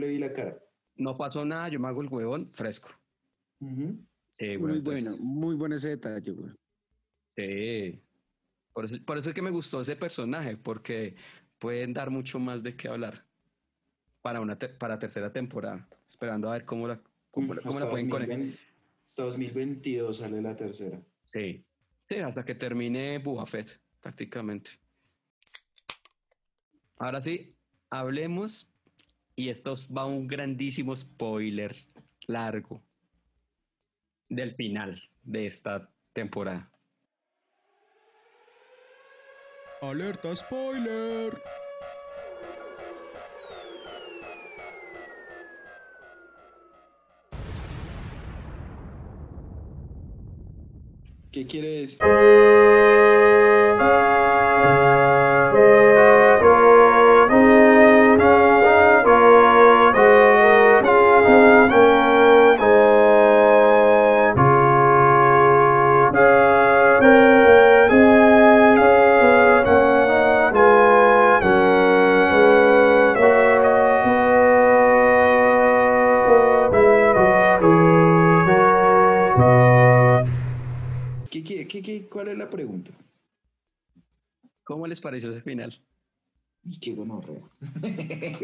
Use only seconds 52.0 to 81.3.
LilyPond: <<
  \new Staff \with { instrumentName = "trumpet" } { \time 4/4 \tempo 4 = 68 dis''2 f''2 | dis''4 cis''4 dis''4 f''4 | cis''4 dis''4 f''4 g''4 | gis''2 cis''2 |
f''4 g''4 gis''4 f''4 | fis''4 gis''4 fis''2 | e''8 dis''2.~ dis''8 | e''8 dis''8 cis''2 dis''4 | }
  \new Staff \with { instrumentName = "horn" } { \time 4/4 c''2 cis''2 | c''4 ais'4 gis'2 | ais'4 c''8 ais'8 gis'4 ais'4 | c''2 gis'2 |
cis''2 dis''4 cis''4~ | cis''4 b'4 ais'4 b'4 | cis''4 b'2.~ | b'2 ais'4 b'4 | }
  \new Staff \with { instrumentName = "trombone" } { \time 4/4 gis'1~ | gis'8 fis'8 f'4 dis'4 cis'8 dis'8 | f'4 fis'4 f'8 dis'8 cis'4 | dis'2 f'2 |
gis'4 ais'4 gis'2 | cis'8 dis'8 f'4 cis'2 | fis'1 | e'8 fis'8 gis'4 fis'2 | }
  \new Staff \with { instrumentName = "tuba" } { \time 4/4 gis2 cis'4 cis4 | gis4 ais4 c'4 cis'4 | ais4 gis4 cis'8 c'8 ais4 | gis2 cis2 |
cis'4 c'8 ais8 c'4 cis'8 b8 | ais4 gis4 fis4 gis4 | ais4 b2~ b8 ais8 | gis8 fis8 e4 fis4 b,4 | }
>>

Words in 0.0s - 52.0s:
le vi la cara. No pasó nada, yo me hago el huevón fresco. Sí, Muy bueno, muy bueno ese detalle, güey. Sí. Por eso, por eso es que me gustó ese personaje, porque pueden dar mucho más de qué hablar para una te- para tercera temporada. Esperando a ver cómo la, cómo, la pueden conectar. 2020 Hasta 2022 sale la tercera. Sí. Sí, hasta que termine Boba Fett, prácticamente. Ahora sí, hablemos. Y esto va un grandísimo spoiler largo del final de esta temporada. Alerta spoiler. ¿Qué quieres?